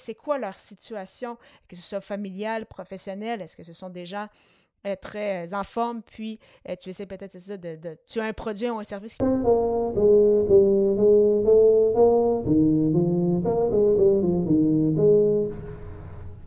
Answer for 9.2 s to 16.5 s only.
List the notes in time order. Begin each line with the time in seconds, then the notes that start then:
9.20 C4
9.44 A#3
9.95 G#3
10.48 G3
10.97 G#3
11.44 A3
11.95 A#3
12.45 D#3
12.93 F3
13.45 A#3
13.71 G#3
13.97 G3
14.22 F3
14.45 D#3
14.96 G#3